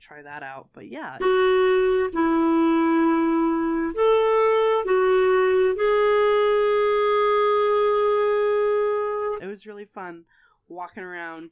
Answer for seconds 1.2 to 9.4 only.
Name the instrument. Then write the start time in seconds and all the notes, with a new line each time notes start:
clarinet
1.20 F#4
2.12 E4
3.94 A4
4.84 F#4
5.75 G#4